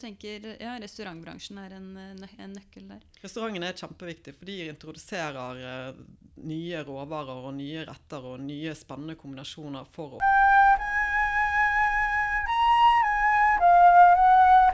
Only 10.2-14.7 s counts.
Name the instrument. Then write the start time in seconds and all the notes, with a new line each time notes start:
flute
10.20 G5
10.78 G#5
12.46 A#5
13.02 G#5
13.59 F5
14.15 F#5